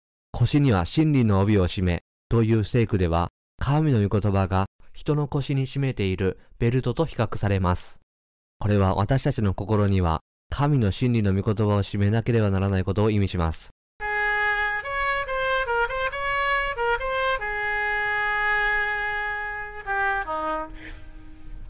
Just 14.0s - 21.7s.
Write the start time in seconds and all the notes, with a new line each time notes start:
14.00 G#4
14.83 C#5
15.26 C5
15.66 A#4
15.88 C5
16.11 C#5
16.76 A#4
16.99 C5
17.39 G#4
19.85 G4
20.25 D#4